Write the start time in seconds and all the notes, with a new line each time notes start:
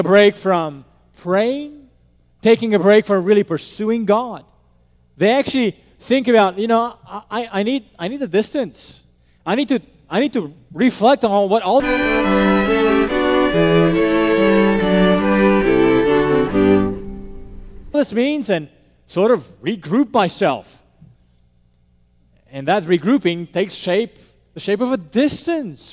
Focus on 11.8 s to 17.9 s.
11.80 B3 D4 B4 G5
12.03 A3
12.22 G3 E5
12.64 A3 C#4 A4
12.87 G4
13.07 B3 D4 F#4 D5
13.52 E3 E4 G#4
13.92 A3 A4 C#5
14.36 G3
14.80 F#3 D4 D5
15.18 G3 G4 B4
15.63 C3 E4 A4
16.04 D3 D4 F#4
16.27 C4
16.50 G2 B3 D4 G4